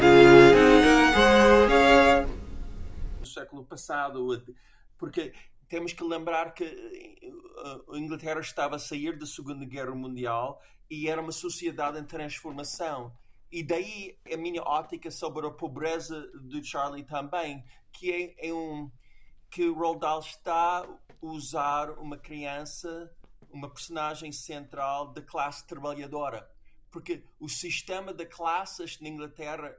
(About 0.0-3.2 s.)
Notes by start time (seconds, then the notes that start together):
0.00 C#3 F4 G#4 F5
0.53 C4 D#4 F#5
0.83 A#3 A#4
1.12 G#3 G#4 C5
1.67 C#4 C#5 F5